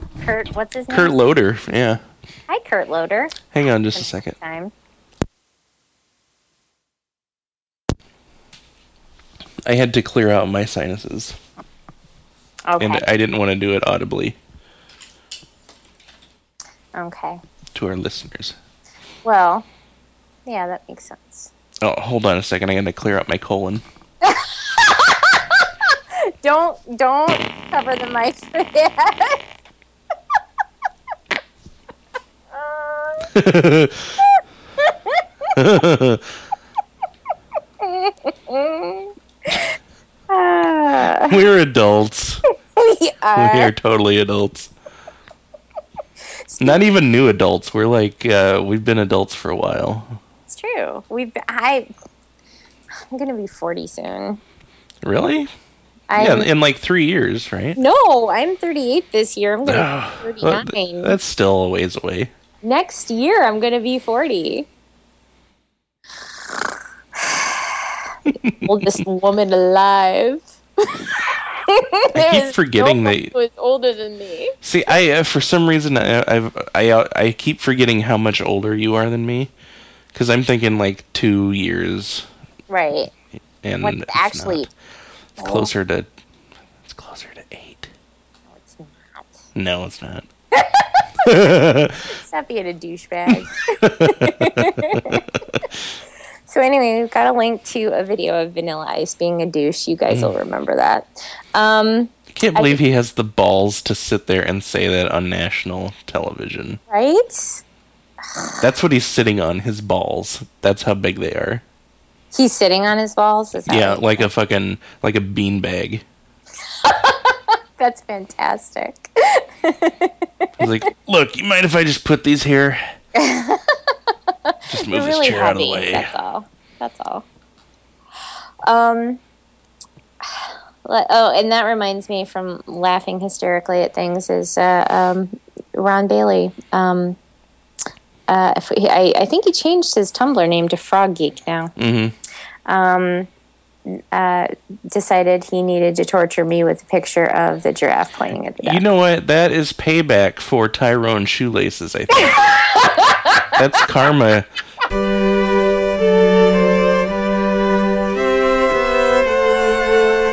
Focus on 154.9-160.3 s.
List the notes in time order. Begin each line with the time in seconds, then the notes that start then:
154.90 G3 G4 B4 D5
155.97 F#3 A4
156.52 C5
157.07 G3 G4 B4
158.14 C4 C5 E5
158.72 B3
159.24 A3 A4 F#5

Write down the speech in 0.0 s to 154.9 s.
Kurt, what's his name? Kurt Loder. Yeah. Hi, Kurt Loder. Hang on just a second. Time. I had to clear out my sinuses, Okay. and I didn't want to do it audibly okay. to our listeners. Well, yeah, that makes sense. Oh, hold on a second. I got to clear up my colon. Don't don't cover the mic for that. We're adults. we are. We are. totally adults. Not even new adults. We're like uh, we've been adults for a while. It's true. We've I. I'm gonna be 40 soon. Really? I'm, yeah, in like three years, right? no, I'm 38 this year. I'm gonna be Well, 39. That's still a ways away. Next year, I'm gonna be 40. Oldest woman alive. I keep forgetting that. was older than me. See, I uh, for some reason I I've, I uh, I keep forgetting how much older you are than me, because I'm thinking like two years, Right. and What's actually? It's closer to it's closer to eight. No, it's not. No, it's not. Stop being a douchebag. So anyway, we've got a link to a video of Vanilla Ice being a douche. You guys Mm. will remember that. Um, I can't believe he has the balls to sit there and say that on national television. right? That's what he's sitting on, his balls. That's how big they are. He's sitting on his balls. Is that Yeah, like a fucking like a bean bag. that's fantastic. He's like, "Look, you mind if I just put these here? Just move really chair out of the way." That's all. That's all. Um. Oh, and that reminds me from laughing hysterically at things is uh, um, Ron Bailey. Um, uh, he, I, I think he changed his Tumblr name to Frog Geek now. Mhm. Um, uh, decided he needed to torture me with a picture of the giraffe playing at the duck. You know what? That is payback for Tyrone shoelaces. I think that's karma.